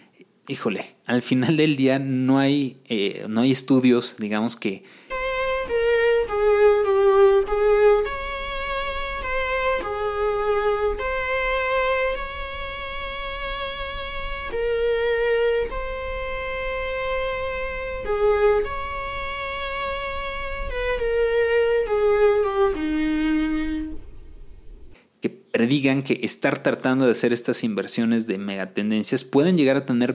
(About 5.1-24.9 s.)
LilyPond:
\new Staff \with { instrumentName = "viola" } { \time 4/4 \tempo 4 = 102 c''4 ais'4 gis'4 g'4 | gis'4 cis''2 c''4 | gis'2 c''2 | cis''1 |
ais'2 c''2~ | c''2 gis'4 cis''4~ | cis''2~ cis''8 b'8 ais'4~ | ais'8 gis'4 g'8 dis'2 | }